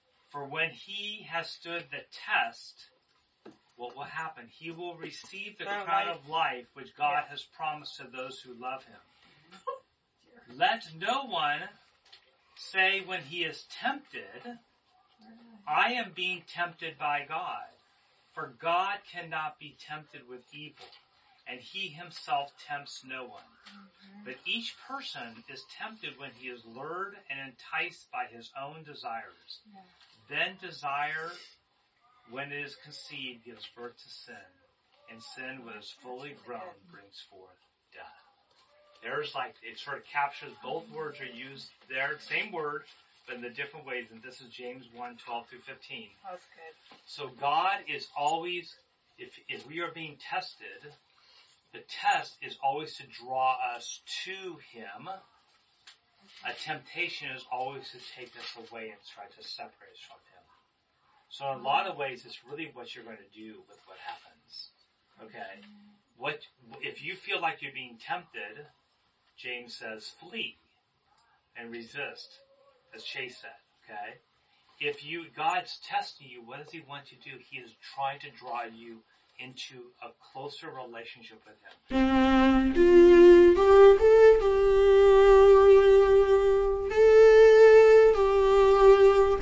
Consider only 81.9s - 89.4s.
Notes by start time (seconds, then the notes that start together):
81.91 C4
82.75 F4
83.56 G4
83.99 A4
84.40 G4
86.90 A4
88.14 G4